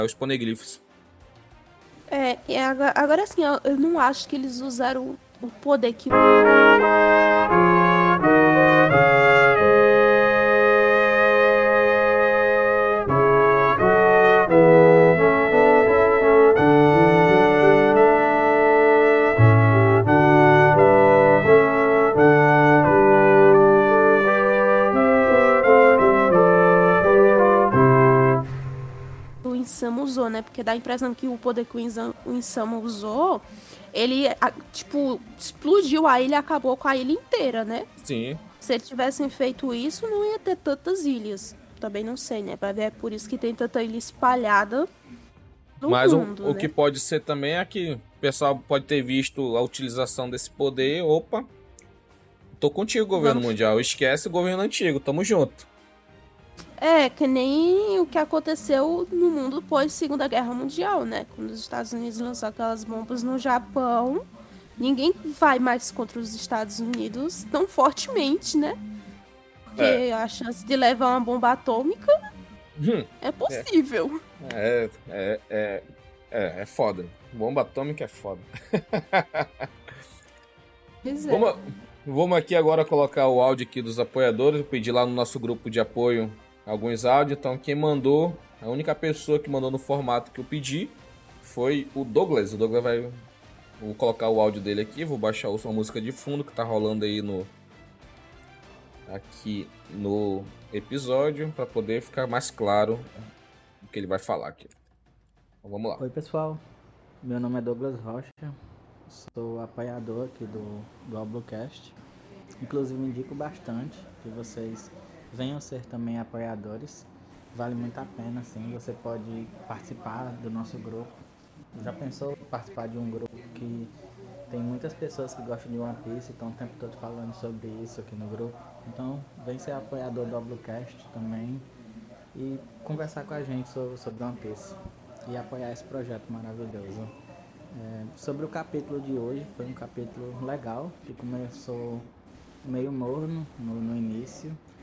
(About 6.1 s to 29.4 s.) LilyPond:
<<
  \new Staff \with { instrumentName = "trumpet" } { \time 4/4 \tempo 4 = 86 gis'8 ais'8 c''4 cis''4 dis''4 | f''4 dis''2.~ | dis''2 cis''4 dis''4 | e''2. fis''4~ |
fis''4 e''2. | fis''4 e''2 fis''4 | b'4 d''2 e''4 | f''8 e''8 d''2 c''4 | }
  \new Staff \with { instrumentName = "horn" } { \time 4/4 dis'4 gis'2 ais'8 c''8 | cis''4 c''2.~ | c''2 gis'4 a'4 | gis'4 a'2.~ |
a'2.~ a'8 g'8 | fis'4 b'4 a'2 | g'4. a'8 b'4 c''4~ | c''2 b'4 g'4 | }
  \new Staff \with { instrumentName = "trombone" } { \time 4/4 c'8 cis'8 dis'4 f'4 fis'4 | gis'1~ | gis'2 e'4 fis'4 | b4 cis'8 d'8 e'8 cis'8 d'4~ |
d'2. cis'4 | d'2 cis'4 d'4~ | d'2 g'2 | c'4 a'4 g'8 f'8 e'4 | }
  \new Staff \with { instrumentName = "tuba" } { \time 4/4 gis2 f4 dis4 | cis4 gis2.~ | gis2 cis4 fis4 | e4 a8 b8 cis'8 a8 d8 e8 |
fis8 g8 a2 a,4 | d4 g4 a4 d4 | g2. c'8 b8 | a8 g8 f4 g4 c4 | }
>>